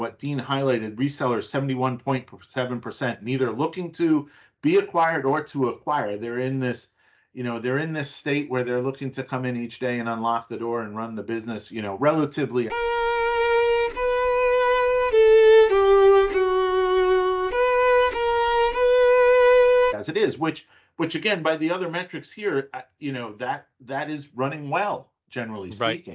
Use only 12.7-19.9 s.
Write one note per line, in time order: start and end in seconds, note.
12.70 13.90 A#4
13.95 15.11 B4
15.11 15.69 A4
15.69 16.29 G4
16.33 17.51 F#4
17.51 18.11 B4
18.13 18.73 A#4
18.73 19.93 B4